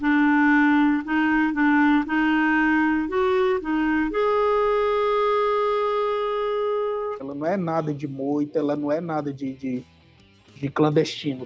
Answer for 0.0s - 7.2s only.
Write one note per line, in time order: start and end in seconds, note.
0.00 1.03 D4
1.04 1.53 D#4
1.53 2.04 D4
2.06 3.08 D#4
3.08 3.59 F#4
3.60 4.10 D#4
4.10 7.18 G#4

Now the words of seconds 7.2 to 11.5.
Ela não é nada de moita, ela não é nada de, de de clandestino.